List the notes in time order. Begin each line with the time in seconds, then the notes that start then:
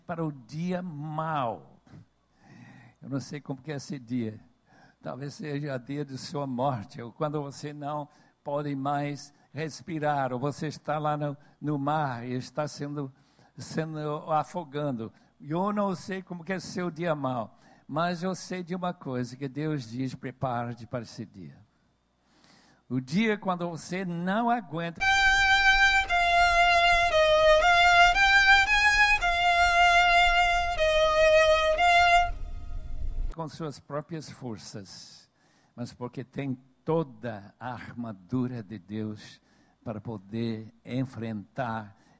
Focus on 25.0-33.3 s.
25.00 G5
26.09 F5
27.11 D#5
27.62 F5
28.14 G5
28.66 G#5
29.21 F5
30.77 D#5
31.77 F5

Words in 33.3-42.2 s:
com suas próprias forças, mas porque tem toda a armadura de Deus para poder enfrentar